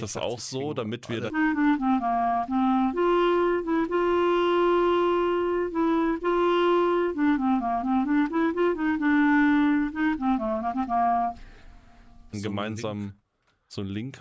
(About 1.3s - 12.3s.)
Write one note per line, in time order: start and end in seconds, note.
1.30 1.53 D#4
1.53 1.77 D4
1.77 1.99 C4
1.99 2.45 A#3
2.47 2.93 C4
2.93 3.63 F4
3.63 3.86 E4
3.88 5.71 F4
5.71 6.17 E4
6.21 7.14 F4
7.14 7.37 D4
7.37 7.60 C4
7.60 7.82 A#3
7.82 8.04 C4
8.04 8.28 D4
8.29 8.53 E4
8.53 8.74 F4
8.74 8.97 D#4
8.98 9.91 D4
9.92 10.15 D#4
10.17 10.37 C4
10.37 10.61 A3
10.61 10.72 A#3
10.73 10.85 C4
10.86 11.33 A#3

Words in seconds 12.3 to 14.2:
einen gemeinsam so einen Link